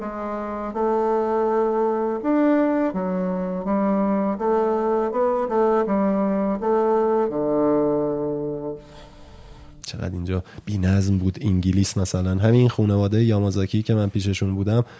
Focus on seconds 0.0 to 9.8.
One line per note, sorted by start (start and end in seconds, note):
0.00 0.73 G#3
0.73 2.20 A3
2.22 2.93 D4
2.93 3.64 F#3
3.64 4.37 G3
4.38 5.11 A3
5.11 5.47 B3
5.48 5.85 A3
5.86 6.59 G3
6.60 7.28 A3
7.28 8.75 D3